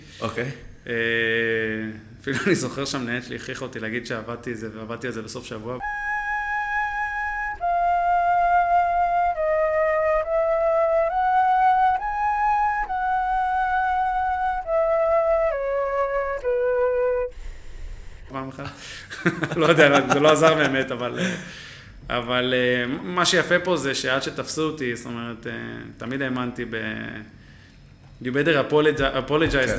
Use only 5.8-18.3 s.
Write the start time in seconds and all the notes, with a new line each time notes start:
5.80 G#5
7.60 F5
9.35 D#5
10.24 E5
11.09 F#5
11.98 G#5
12.86 F#5
14.64 E5
15.51 C#5
16.42 B4